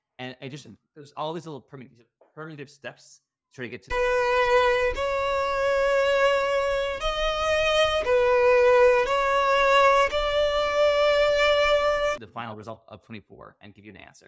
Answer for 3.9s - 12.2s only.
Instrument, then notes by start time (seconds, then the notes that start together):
violin
3.90 B4
4.95 C#5
7.00 D#5
8.04 B4
9.06 C#5
10.11 D5